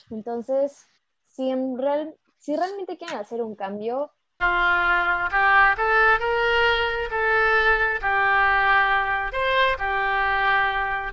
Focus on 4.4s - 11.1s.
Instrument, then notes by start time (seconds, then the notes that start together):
oboe
4.40 F4
5.31 G4
5.77 A4
6.19 A#4
7.11 A4
8.01 G4
9.32 C5
9.78 G4